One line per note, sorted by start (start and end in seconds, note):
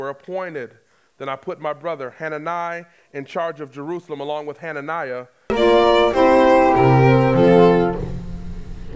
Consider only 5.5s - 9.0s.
5.50 6.12 A#3
5.50 6.11 F4
5.50 6.11 A#4
5.50 6.13 D5
6.11 6.74 C4
6.11 7.02 E4
6.11 7.33 G4
6.11 6.74 C5
6.75 7.34 C3
6.75 7.35 A#4
7.03 7.94 C4
7.34 7.94 F3
7.34 7.95 F4
7.34 7.96 A4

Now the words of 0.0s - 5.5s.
were appointed. Then I put my brother Hanani in charge of Jerusalem, along with Hananiah,